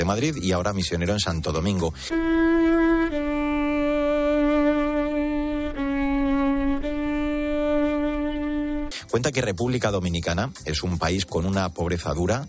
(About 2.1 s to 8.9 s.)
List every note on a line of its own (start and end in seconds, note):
2.10 3.10 E4
3.10 5.74 D4
5.75 6.80 C#4
6.81 8.91 D4